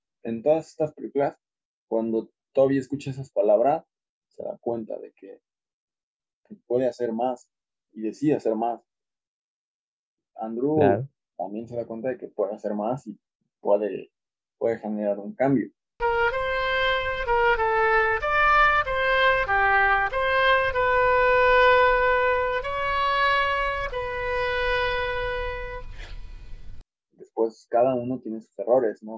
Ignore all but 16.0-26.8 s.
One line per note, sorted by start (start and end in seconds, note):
16.00 16.31 A#4
16.31 17.26 C5
17.26 17.57 A#4
17.57 18.20 A4
18.21 18.84 D5
18.85 19.47 C5
19.47 20.10 G4
20.11 20.73 C5
20.73 22.63 B4
22.63 23.89 C#5
23.92 25.81 B4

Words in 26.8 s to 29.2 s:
Después, cada uno tiene sus errores, ¿no?